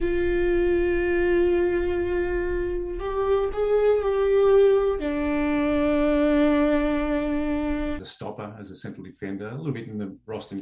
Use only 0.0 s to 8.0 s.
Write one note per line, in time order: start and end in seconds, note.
0.00 2.99 F4
2.99 3.49 G4
3.52 4.01 G#4
4.01 5.00 G4
5.00 7.99 D4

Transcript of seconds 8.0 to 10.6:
a stopper, as a central defender, a little bit in the Rostyn